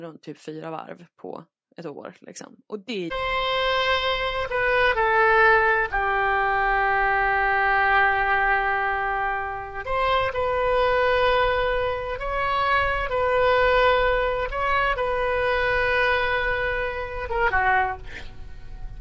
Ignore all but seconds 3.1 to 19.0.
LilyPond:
\new Staff \with { instrumentName = "oboe" } { \time 4/4 \tempo 4 = 129 c''2. b'4 | a'2 g'2~ | g'1~ | g'2~ g'8 c''4 b'8~ |
b'2.~ b'8 cis''8~ | cis''4. b'2~ b'8~ | b'8 cis''4 b'2~ b'8~ | b'2~ b'8 ais'8 fis'4 | }